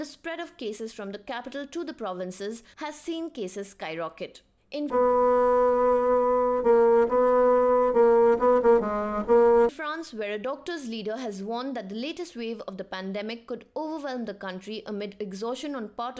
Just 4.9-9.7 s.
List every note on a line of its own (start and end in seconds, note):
4.90 6.63 B3
6.63 7.07 A#3
7.08 7.93 B3
7.93 8.37 A#3
8.38 8.60 B3
8.62 8.80 A#3
8.80 9.23 G#3
9.27 9.69 A#3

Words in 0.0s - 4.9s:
spread of cases from the capital to the provinces has seen cases skyrocket. In